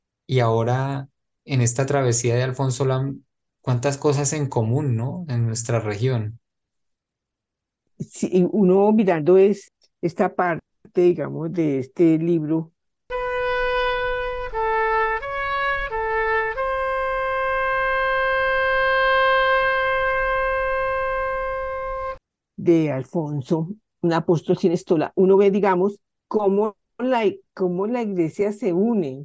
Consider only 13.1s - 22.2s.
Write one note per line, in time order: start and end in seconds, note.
13.10 14.50 B4
14.52 15.21 A4
15.21 15.90 C#5
15.90 16.56 A4
16.56 22.14 C5